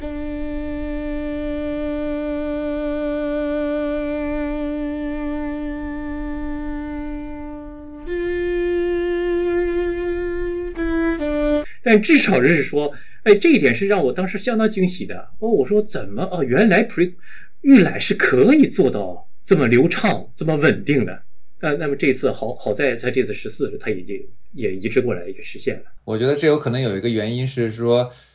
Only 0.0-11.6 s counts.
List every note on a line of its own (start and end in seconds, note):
0.00 8.06 D4
8.06 10.75 F4
10.76 11.19 E4
11.19 11.64 D4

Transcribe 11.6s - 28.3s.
但至少是说，哎，这一点是让我当时相当惊喜的。哦，我说怎么哦，原来 Pre 预览是可以做到这么流畅、这么稳定的。那那么这次好好在它这次十四，它已经也移植过来，也实现了。我觉得这有可能有一个原因是说，